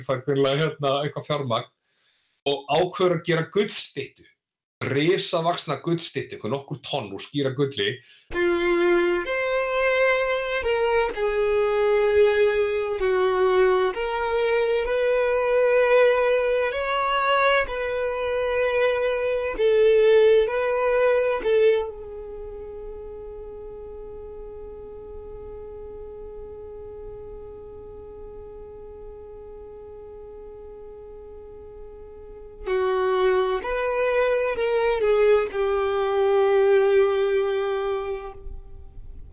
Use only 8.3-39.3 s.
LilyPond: \new Staff \with { instrumentName = "violin" } { \time 4/4 \tempo 4 = 64 f'4 c''4. ais'8 gis'4~ | gis'4 fis'4 ais'4 b'4~ | b'4 cis''4 b'2 | a'4 b'4 a'8 gis'4.~ |
gis'1~ | gis'1~ | gis'2 fis'4 b'4 | ais'8 gis'8 g'2. | }